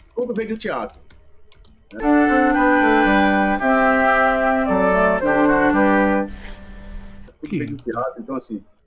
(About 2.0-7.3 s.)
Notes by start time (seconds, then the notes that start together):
2.00 D4 A4 F#5
2.29 C4
2.53 B3 B4 G5
2.80 A3
3.04 G3
3.58 C4 G4 E5
4.65 F#3 A4 D5
4.92 A3
5.20 D3 D4 G4 C5
5.48 F#4
5.72 G3 G4 B4